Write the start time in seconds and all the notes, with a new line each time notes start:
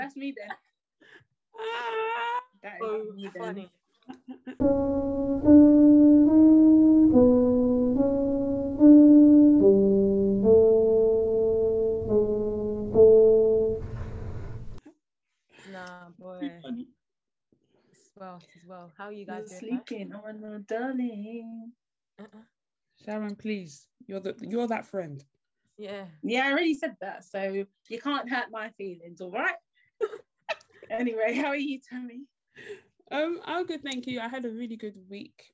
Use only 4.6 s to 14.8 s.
4.60 C#4
5.44 D4
6.26 D#4
7.12 B3
7.95 C#4
8.79 D4
9.60 G3
10.42 A3
12.08 G#3
12.93 A3